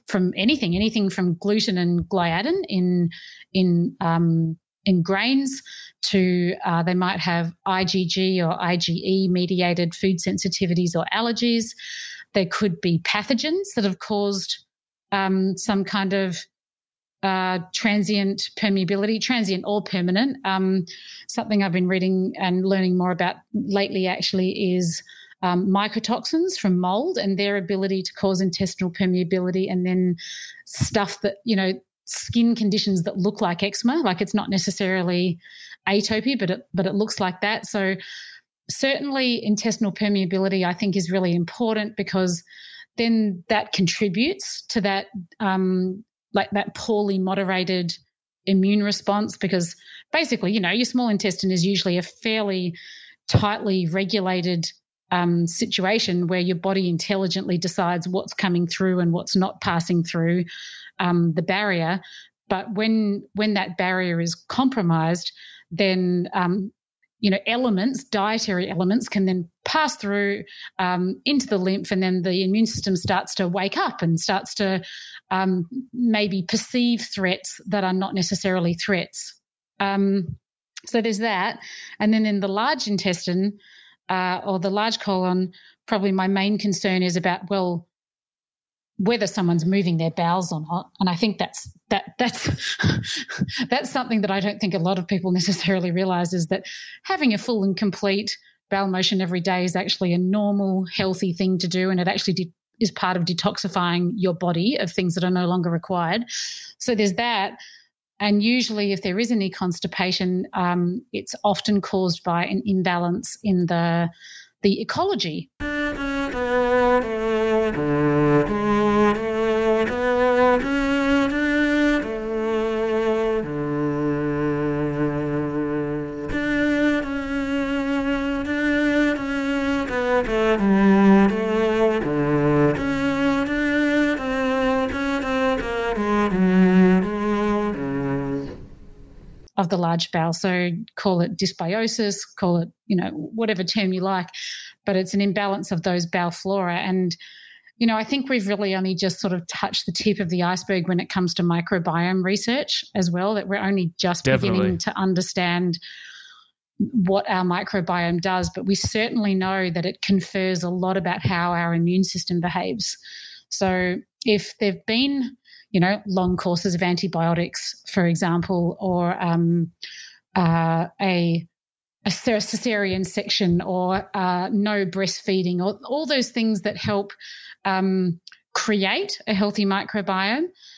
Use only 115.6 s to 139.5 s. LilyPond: \new Staff \with { instrumentName = "cello" } { \time 4/4 \tempo 4 = 84 d'8 cis'8 b4 a4 d4 | gis4 a4 b4 cis'4 | d'4 a2 d4~ | d2. d'4 |
cis'2 d'4 cis'4 | b8 a8 g4 a4 d4 | cis'4 d'4 c'4 cis'8 c'8 | ais8 gis8 fis4 gis4 cis4 | }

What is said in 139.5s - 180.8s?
of the large bowel. So call it dysbiosis, call it, you know, whatever term you like, but it's an imbalance of those bowel flora. And, you know, I think we've really only just sort of touched the tip of the iceberg when it comes to microbiome research as well, that we're only just Definitely. beginning to understand what our microbiome does, but we certainly know that it confers a lot about how our immune system behaves. So if there've been you know, long courses of antibiotics, for example, or um, uh, a a cesarean section or uh, no breastfeeding or all those things that help um, create a healthy microbiome,